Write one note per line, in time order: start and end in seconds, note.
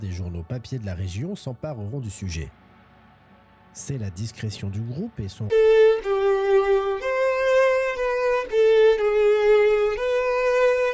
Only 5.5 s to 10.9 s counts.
5.50 5.99 A4
6.03 7.00 G4
7.00 7.96 C5
7.96 8.45 B4
8.50 8.98 A4
8.98 9.96 G#4
9.96 10.94 B4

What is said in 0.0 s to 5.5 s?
des journaux papier de la région s'empareront du sujet. C'est la discrétion du groupe et son